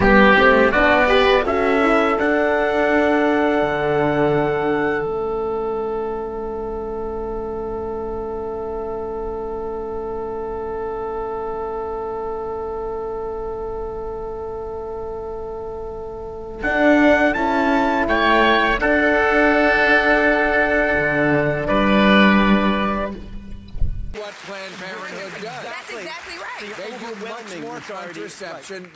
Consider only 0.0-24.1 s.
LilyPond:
<<
  \new Staff \with { instrumentName = "trumpet" } { \time 4/4 \tempo 4 = 83 g'4 d''4 e''4 fis''4~ | fis''2. e''4~ | e''1~ | e''1~ |
e''1~ | e''2. fis''4 | a''4 g''4 fis''2~ | fis''2 d''2 | }
  \new Staff \with { instrumentName = "oboe" } { \time 4/4 g'4 fis'8 b'8 a'2~ | a'1~ | a'1~ | a'1~ |
a'1~ | a'1~ | a'4 cis''4 a'2~ | a'2 b'2 | }
  \new Staff \with { instrumentName = "horn" } { \time 4/4 b8 c'8 d'8 g'8 fis'8 e'8 d'4~ | d'2. cis'4~ | cis'1~ | cis'1~ |
cis'1~ | cis'2. d'4 | e'2 d'2~ | d'1 | }
  \new Staff \with { instrumentName = "cello" } { \time 4/4 g8 a8 b4 cis'4 d'4~ | d'4 d2 a4~ | a1~ | a1~ |
a1~ | a2. d'4 | cis'4 a4 d'2~ | d'4 d4 g2 | }
>>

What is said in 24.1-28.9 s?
what Planned Parenthood does. That's exactly right. The They do much more majority- contraception